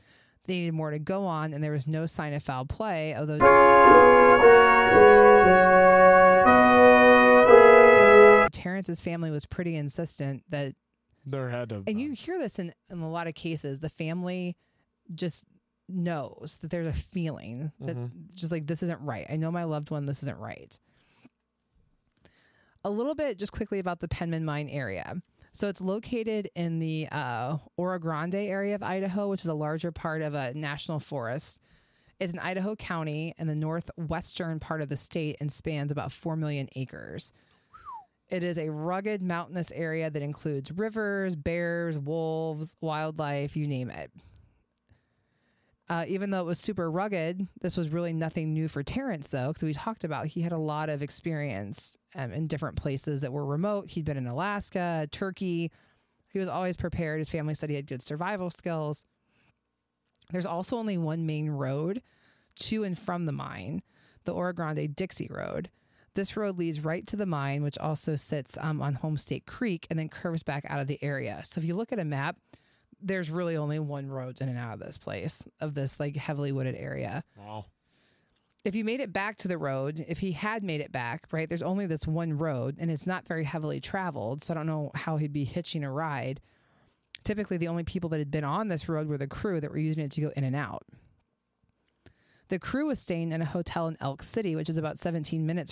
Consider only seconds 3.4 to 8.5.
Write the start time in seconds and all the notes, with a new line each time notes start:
3.40 C#4 F4 G#4 C#5
3.90 B3
4.40 A#3 F#4 A#4
4.91 G#3 B4
5.43 F#3 C#5
6.44 B3 B4 D#5
7.45 A#3 G#4 E5
7.96 G#3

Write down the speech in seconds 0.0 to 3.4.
They needed more to go on, and there was no sign of foul play, although